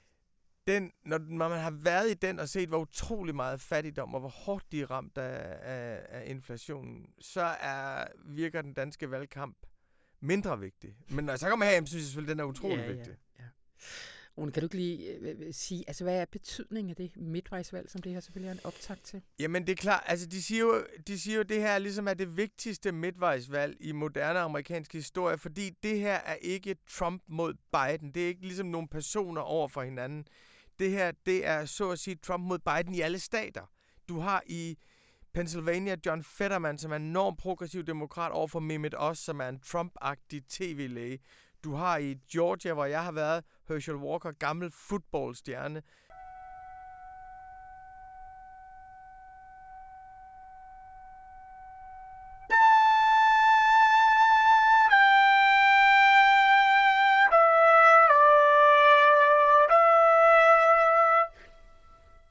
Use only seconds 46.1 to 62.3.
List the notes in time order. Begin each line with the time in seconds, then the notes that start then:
46.10 F#5
52.50 A5
54.89 G5
57.31 E5
58.08 D5
59.69 E5